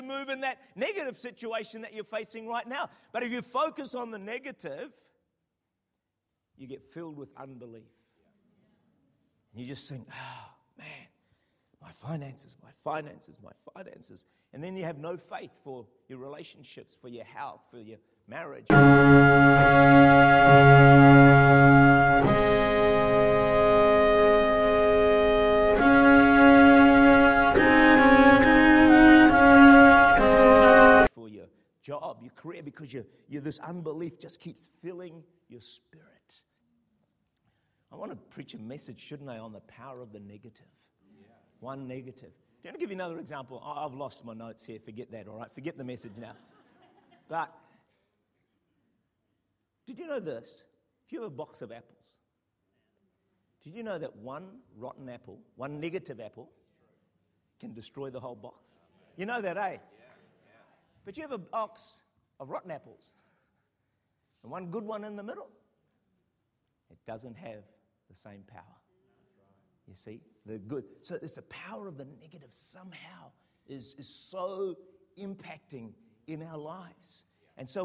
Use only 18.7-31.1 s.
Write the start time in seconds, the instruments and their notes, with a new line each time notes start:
18.70 double bass C#3, cello C#4, oboe G#4, clarinet F5
19.62 double bass C#4
20.47 double bass C#3
22.24 double bass G#3, cello C4, clarinet D#5
25.78 cello C#4, double bass C#4, clarinet F5
27.56 double bass C4, cello D#4, clarinet G#5
27.98 cello C#4
28.43 cello D#4
28.88 clarinet F#5
29.28 cello C#4, double bass C#4, clarinet F5
30.18 double bass G#3, cello C4, clarinet D#5
30.62 oboe F#4